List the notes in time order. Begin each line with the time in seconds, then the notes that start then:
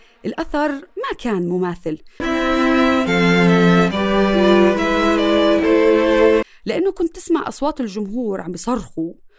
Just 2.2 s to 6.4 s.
2.20 C4 E4 E5
3.06 F3 A4 F5
3.47 E5
3.90 G3 G4 B4 D5
4.33 F4
4.74 G#3 E4 E5
5.17 D5
5.60 A3 A4 C5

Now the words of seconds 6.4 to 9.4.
لأنه كنت تسمع أصوات الجمهور عم بيصرخوا